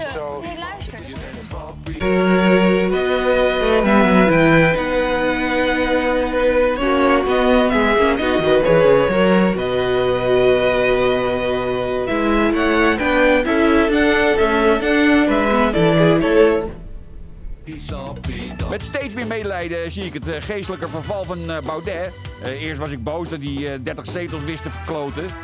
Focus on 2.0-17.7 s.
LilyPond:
<<
  \new Staff \with { instrumentName = "violin" } { \time 4/4 \tempo 4 = 131 cis''2 dis''2 | e''4 g''4 fis''2~ | fis''4. b'4 cis''4 dis''8~ | dis''8 e''4 dis''4 cis''4.~ |
cis''8 dis''2.~ dis''8~ | dis''2 e''4 fis''4 | g''4 e''4 fis''4 e''4 | fis''4 e''4 d''4 cis''4 | }
  \new Staff \with { instrumentName = "violin" } { \time 4/4 ais'2 b'2~ | b'1~ | b'2~ b'8 fis'4.~ | fis'8 gis'4 fis'8 b'4. ais'8~ |
ais'8 b'2.~ b'8~ | b'2. cis''4 | b'4 a'2.~ | a'4 b'4 a'8 gis'8 a'4 | }
  \new Staff \with { instrumentName = "viola" } { \time 4/4 fis'1 | b4 e'4 dis'2~ | dis'2~ dis'8 cis'4 b8~ | b4 cis'8 dis'8 fis'8 gis'4 fis'8~ |
fis'1~ | fis'2 e'2 | d'4 e'4 d'4 a4 | d'4. b8 e'2 | }
  \new Staff \with { instrumentName = "cello" } { \time 4/4 fis2 b4. a8 | g8 fis8 e4 b2~ | b2~ b8 ais4 b8~ | b8 gis8 ais8 b8 dis8 e8 cis8 fis8~ |
fis8 b,2.~ b,8~ | b,2 gis4 a4 | b4 cis'4 d'4 cis'4 | d'4 gis4 e4 a4 | }
>>